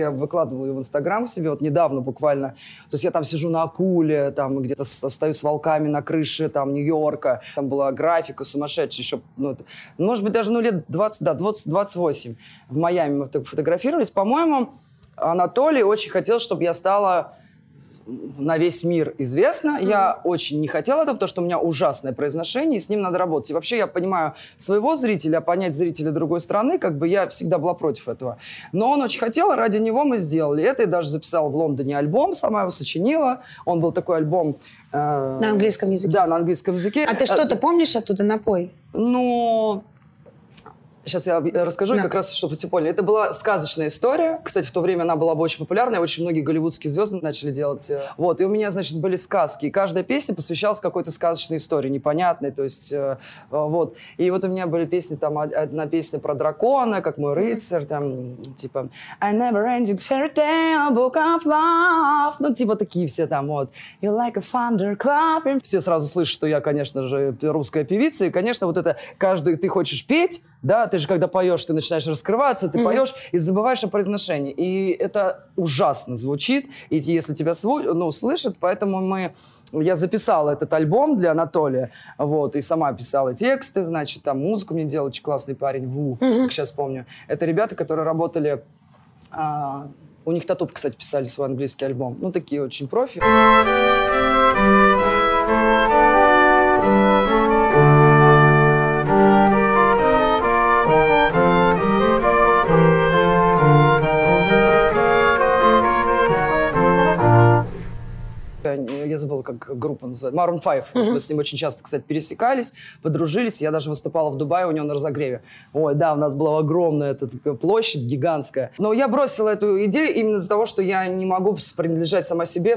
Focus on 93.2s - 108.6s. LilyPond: <<
  \new Staff \with { instrumentName = "oboe" } { \time 4/4 \tempo 4 = 133 e''4 g''4 e''4 d''4 | e''4 c''4 d''2 | e''4. d''2~ d''8~ | d''4 ais'4 d''4 dis''4 |
d''4 g''4 f''4 dis''4 | d''4 c''2 f''4 | g''2 f''4 dis''4 | cis''8 c''8 cis''4 c''4 ais'4 | }
  \new Staff \with { instrumentName = "flute" } { \time 4/4 c''4 d''4. c''8 b'4~ | b'4 a'4. g'16 fis'4~ fis'16 | b'4 a'4 fis'2~ | fis'4 g'4 ais'4. a'8 |
ais'2 a'4 ais'8 c''8 | d''8 ais'4. a'4 ais'4~ | ais'4 dis''4 cis''4 c''4 | ais'2 a'4 f'4 | }
  \new Staff \with { instrumentName = "trombone" } { \time 4/4 a'4 g'2. | e'2 d'2~ | d'4 cis'4 a2~ | a4 d'4 g'8 f'8 dis'4 |
f'4 dis'8 d'8 c'4 g'4 | f'4 g'4 f'2 | dis'4 ais'4 gis'4 fis'8 f'8~ | f'4 fis'8 dis'8 c'8 cis'16 dis'16 d'4 | }
  \new Staff \with { instrumentName = "double bass" } { \time 4/4 a4 b4 c'4 g4 | gis4 a4 b2 | g4 a4 d2~ | d4 g2 c'4 |
ais4 dis4 f4 g8 a8 | ais4 e4 f4 d4 | dis8 f8 g8 gis8 ais4. a8 | ais4 dis4 f4 ais,4 | }
>>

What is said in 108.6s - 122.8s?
Они, я забыла, как группа называется. Maroon 5. Вот Мы с ним очень часто, кстати, пересекались, подружились. Я даже выступала в Дубае у него на разогреве. Ой, да, у нас была огромная эта площадь, гигантская. Но я бросила эту идею именно из-за того, что я не могу принадлежать сама себе